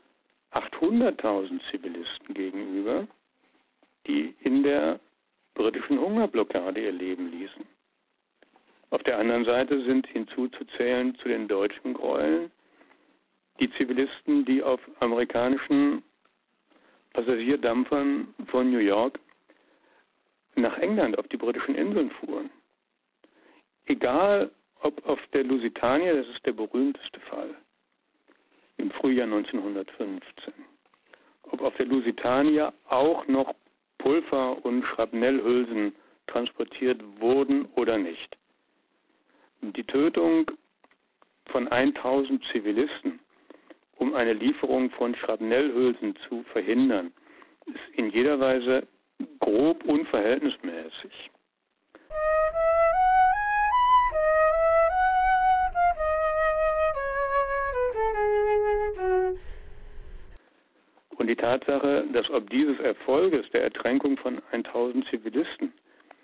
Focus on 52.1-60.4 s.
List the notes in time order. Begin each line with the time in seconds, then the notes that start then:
52.10 D#5
52.52 E5
52.92 F#5
53.32 G#5
53.70 B5
54.11 D#5
54.51 E5
54.89 F#5
55.74 F5
55.95 D#5
56.94 C#5
57.72 B4
57.94 A4
58.13 G#4
58.95 F#4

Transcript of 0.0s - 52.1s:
800.000 Zivilisten gegenüber, die in der britischen Hungerblockade ihr Leben ließen. Auf der anderen Seite sind hinzuzuzählen zu den deutschen Gräueln die Zivilisten, die auf amerikanischen Passagierdampfern von New York nach England auf die britischen Inseln fuhren. Egal, ob auf der Lusitania, das ist der berühmteste Fall, im Frühjahr 1915, ob auf der Lusitania auch noch Pulver und Schrapnellhülsen transportiert wurden oder nicht. Die Tötung von 1000 Zivilisten, um eine Lieferung von Schrapnellhülsen zu verhindern, ist in jeder Weise grob unverhältnismäßig.